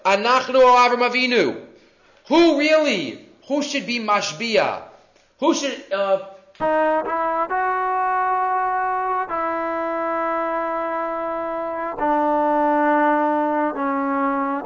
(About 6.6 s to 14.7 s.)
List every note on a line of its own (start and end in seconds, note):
6.60 7.04 D#4
7.05 7.49 E4
7.49 9.28 F#4
9.28 11.97 E4
11.99 13.74 D4
13.74 14.64 C#4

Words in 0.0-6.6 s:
Anachnu Avram Avinu. Who really? Who should be mashbiya? Who should uh,